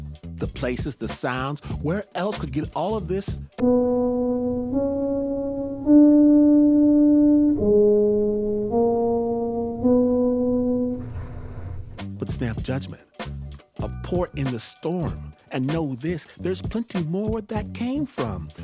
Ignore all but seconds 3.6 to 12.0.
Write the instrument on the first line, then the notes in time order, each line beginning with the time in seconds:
tuba
3.60 B3
4.72 C#4
5.85 D4
7.59 G#3
8.70 A#3
9.82 B3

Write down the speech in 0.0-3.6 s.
The places, the sounds? Where else could get all of this